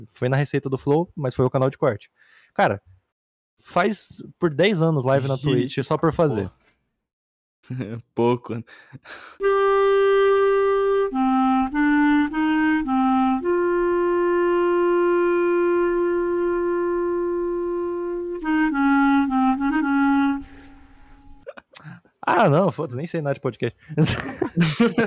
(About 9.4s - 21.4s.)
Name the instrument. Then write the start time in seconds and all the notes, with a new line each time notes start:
clarinet
9.40 G4
11.11 C4
11.71 D4
12.30 D#4
12.83 C4
13.40 F4
18.42 D#4
18.70 C#4
19.27 C4
19.56 C#4
19.70 D#4
19.81 C#4